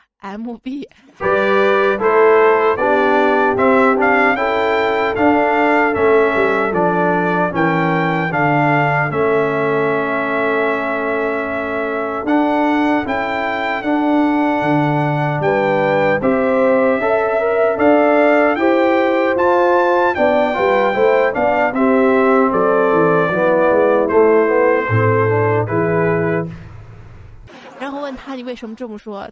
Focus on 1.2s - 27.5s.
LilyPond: <<
  \new Staff \with { instrumentName = "trumpet" } { \time 4/4 \tempo 4 = 76 d''4 c''4 d''4 e''8 f''8 | g''4 f''4 e''4 d''4 | g''4 f''4 e''2~ | e''2 fis''4 g''4 |
fis''2 g''4 e''4~ | e''4 f''4 g''4 a''4 | g''4. f''8 e''4 d''4~ | d''4 c''2 b'4 | }
  \new Staff \with { instrumentName = "horn" } { \time 4/4 b'4 a'4 g'2 | a'1 | ais'4 a'2.~ | a'1~ |
a'2 b'4 c''4 | e''4 d''4 c''2 | d''8 b'8 c''8 d''8 g'4 a'4 | e'2 a'4 gis'4 | }
  \new Staff \with { instrumentName = "trombone" } { \time 4/4 g'4 e'4 d'4 c'8 d'8 | e'4 d'4 cis'4 d'4 | cis'4 d'4 cis'2~ | cis'2 d'4 e'4 |
d'2. g'4 | a'8 ais'8 a'4 g'4 f'4 | d'8 f'8 e'8 d'8 c'2 | b4 a8 b8 c'8 d'8 e'4 | }
  \new Staff \with { instrumentName = "tuba" } { \time 4/4 g4 a4 b4 c'4 | cis'4 d'4 a8 g8 f4 | e4 d4 a2~ | a2 d'4 cis'4 |
d'4 d4 g4 c'4 | cis'4 d'4 e'4 f'4 | b8 g8 a8 b8 c'4 fis8 e8 | fis8 gis8 a4 a,4 e4 | }
>>